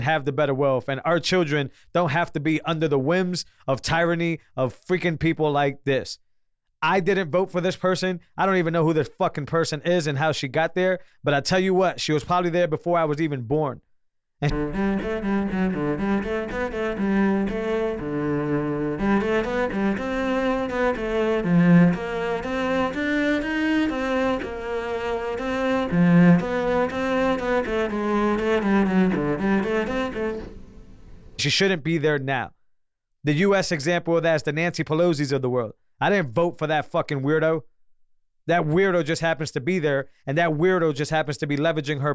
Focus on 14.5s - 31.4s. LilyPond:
\new Staff \with { instrumentName = "cello" } { \time 4/4 \tempo 4 = 121 d8 g8 a8 g8 fis8 d8 g8 a8 | b8 a8 g4 a4 d4~ | d4 g8 a8 b8 g8 c'4~ | c'8 b8 a4 f4 ais4 |
c'4 d'4 dis'4 c'4 | ais2 c'4 f4 | b4 c'4 b8 a8 gis4 | a8 g8 fis8 d8 g8 a8 c'8 a8 | }